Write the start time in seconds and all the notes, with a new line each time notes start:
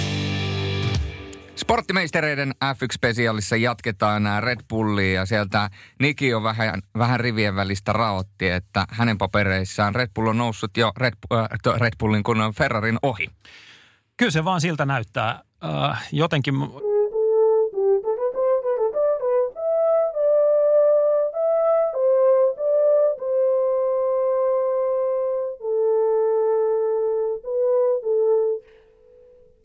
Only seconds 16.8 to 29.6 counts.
16.80 G#4
17.11 A4
17.73 G4
18.03 A4
18.17 B4
18.34 C5
18.62 B4
18.77 A4
18.93 D5
19.20 B4
19.55 E5
20.13 D5
21.33 E5
21.93 C5
22.56 D5
23.18 C5
25.60 A4
27.44 B4
28.02 A4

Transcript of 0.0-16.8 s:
Sporttimeistereiden F1-spesiaalissa jatketaan Red Bullia ja sieltä Niki on vähän, vähän rivien välistä raotti, että hänen papereissaan Red Bull on noussut jo Red, äh, Red Bullin kun Ferrarin ohi. Kyllä se vaan siltä näyttää. Äh, jotenkin